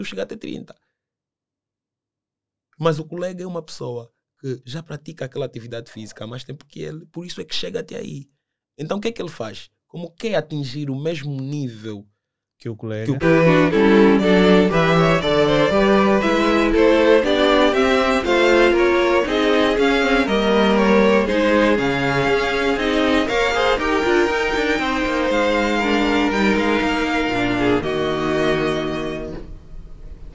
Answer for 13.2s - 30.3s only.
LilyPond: <<
  \new Staff \with { instrumentName = "violin" } { \time 4/4 \tempo 4 = 119 b'4 a'4 d''4 e''4 | d''2 e''4 c''4 | d''4 e''4 f''4 cis''4 | dis''4 f''4 dis''4 cis''4 |
c''4 f''2 dis''4 | f''4 g''2. | f''2 g''8 f''4.~ | f''4 dis''2. | }
  \new Staff \with { instrumentName = "violin" } { \time 4/4 g'8 fis'8 e'4 a'4 b'8 cis''8 | d''8 c''8 b'2 a'4 | g'2 c''4 ais'4 | gis'2 ais'2 |
gis'1 | cis''8 c''8 ais'2 c''4~ | c''4 ais'2.~ | ais'8 gis'8 fis'2. | }
  \new Staff \with { instrumentName = "viola" } { \time 4/4 e'8 d'8 cis'4 d'4 g'4 | a'4 g'4 e'2 | d'4 c'4 f'2 | dis'4 cis'8 c'8 ais2 |
dis'4 cis'2 dis'4 | ais'8 gis'8 g'8 f'8 dis'2~ | dis'4 d'4 dis'2 | d'4 ais2. | }
  \new Staff \with { instrumentName = "cello" } { \time 4/4 e4 g4 fis4 e4 | d4 g4 gis4 a4 | b4 c'4 a4 ais4 | c'4 cis'4 g2 |
gis4 cis4 cis'4 c'4 | ais4 dis'8 d'8 dis'8 d'8 c'8 ais8 | gis2 g8 gis8 ais4 | ais,4 dis2. | }
>>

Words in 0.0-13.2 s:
chegar até 30. Mas o colega é uma pessoa que já pratica aquela atividade física há mais tempo que ele, por isso é que chega até aí. Então o que é que ele faz? Como quer atingir o mesmo nível que o colega, que o